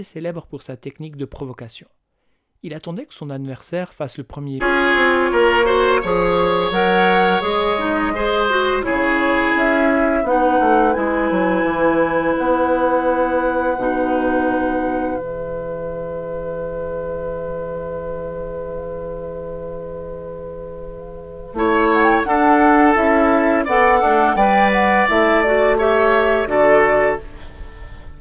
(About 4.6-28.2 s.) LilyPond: <<
  \new Staff \with { instrumentName = "flute" } { \time 4/4 \tempo 4 = 85 cis''2. fis''4 | dis''2 cis''4 e''4 | fis''4 gis''2 fis''4~ | fis''2. e''4~ |
e''1~ | e''1~ | e''8 fis''16 g''16 fis''4 e''4 fis''4 | g''8 fis''8 e''8 d''8 e''4 d''4 | }
  \new Staff \with { instrumentName = "oboe" } { \time 4/4 gis'4 ais'8 c''8 cis''2~ | cis''4 c''4 gis'2 | b'1~ | b'1~ |
b'1~ | b'1 | cis''4 a'2 d''8 d'8 | d''2 cis''4 a'4 | }
  \new Staff \with { instrumentName = "clarinet" } { \time 4/4 f'4. fis'8 gis'4 ais'4 | gis'8 dis'8 gis'8 fis'8 e'2 | dis'4 e'2.~ | e'4 dis'2 gis'4~ |
gis'1~ | gis'1 | e'4 d'4 e'4 a'4 | b'4 e'8 fis'8 g'4 fis'4 | }
  \new Staff \with { instrumentName = "bassoon" } { \time 4/4 cis'8 c'8 ais4 f4 fis4 | gis2 cis4 cis'4 | b8 a8 gis8 fis8 e4 b4~ | b4 b,2 e4~ |
e1~ | e1 | a4 d'4 cis'4 b8 a8 | g4 a2 d4 | }
>>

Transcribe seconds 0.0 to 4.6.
célèbre pour sa technique de provocation. Il attendait que son adversaire fasse le premier